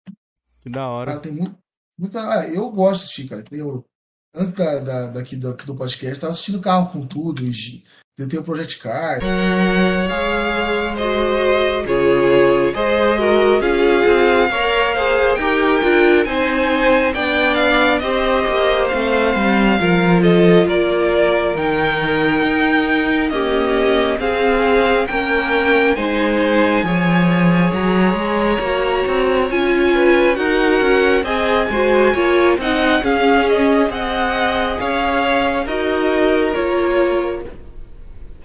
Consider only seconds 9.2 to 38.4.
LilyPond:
<<
  \new Staff \with { instrumentName = "violin" } { \time 4/4 \tempo 4 = 68 fis''4 f''4 dis''4 cis''4 | dis''4 f''2 g''4 | gis''4 g''8 f''8 dis''4 f''4~ | f''8 dis''8 d''4 g''2 |
dis''4 f''4 g''4 gis''4~ | gis''4 ais''2 gis''4 | fis''4 gis''4. fis''8 f''8 dis''8 | fis''4 f''4 dis''4 cis''4 | }
  \new Staff \with { instrumentName = "violin" } { \time 4/4 cis''2 c''4 gis'4 | c''8 ais'8 gis'4 cis''8 c''8 ais'4 | c''4 d''4 c''2 | ais'8 a'8 ais'2. |
g'4 gis'4 ais'4 c''4 | cis''2.~ cis''8 b'8 | ais'4 dis''8 c''8 cis''8 dis''8 gis'4 | dis''4 cis''4 ais'2 | }
  \new Staff \with { instrumentName = "viola" } { \time 4/4 ais'4 gis'4 fis'4 f'4 | gis'8 fis'8 f'4 ais'8 gis'8 g'8 f'8 | dis'4 d'4 g'4 c'4 | f'2 dis'2 |
ais4 c'4 cis'4 dis'4 | gis'2 fis'4 f'4 | fis'4 gis'8 fis'8 f'8 dis'8 cis'4 | gis'2 fis'4 f'4 | }
  \new Staff \with { instrumentName = "cello" } { \time 4/4 fis4 gis2 cis4 | gis4 cis'8 c'8 ais4 dis'8 d'8 | c'4 b4 c'8 ais8 a8 g8 | f4 ais4 dis4 dis'4 |
cis'4 c'4 ais4 gis4 | f4 fis8 gis8 ais8 c'8 cis'4 | dis'8 cis'8 c'8 gis8 ais8 c'8 cis'4 | c'4 cis'4 dis'4 ais4 | }
>>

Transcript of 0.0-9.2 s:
Que da hora. Cara, tem muito. muito ah, eu gosto de assistir, cara. Eu, antes da, da, daqui, do, do podcast, tava assistindo carro com tudo. Eu tenho o Project Car.